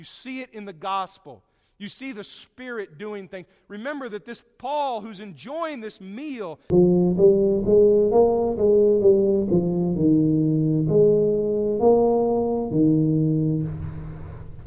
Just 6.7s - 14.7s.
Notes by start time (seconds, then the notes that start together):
6.70 F3
7.17 G3
7.65 G#3
8.11 A#3
8.57 G#3
9.01 G3
9.50 F3
9.95 D#3
10.88 G#3
11.79 A#3
12.70 D#3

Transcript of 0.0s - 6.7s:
you see it in the gospel. You see the Spirit doing things. Remember that this Paul, who's enjoying this meal